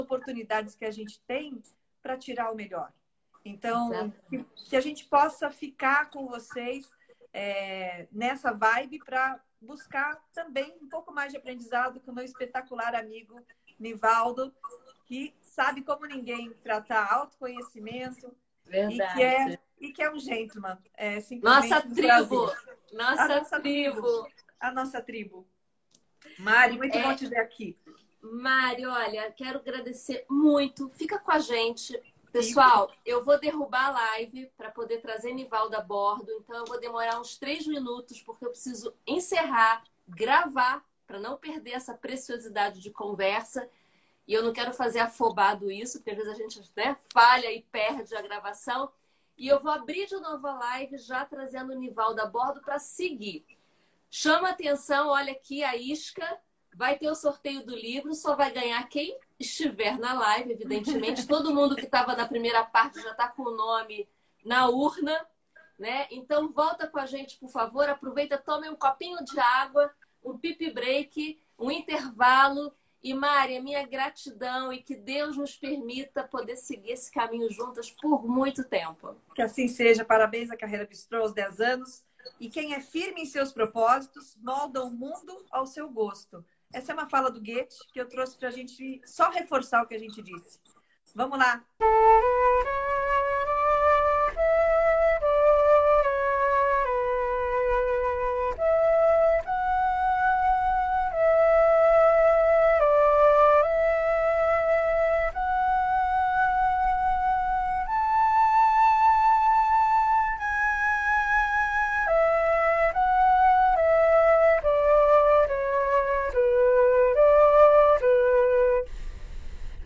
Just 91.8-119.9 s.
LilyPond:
\new Staff \with { instrumentName = "flute" } { \time 4/4 \tempo 4 = 71 a'8 b'8 cis''4 d''4 e''4 | d''4 cis''4 b'2 | e''4 fis''2 e''4~ | e''4 d''4 e''2 |
fis''2. a''4~ | a''2 gis''2 | e''4 fis''4 e''4 d''4 | cis''4 b'4 d''4 b'4 | }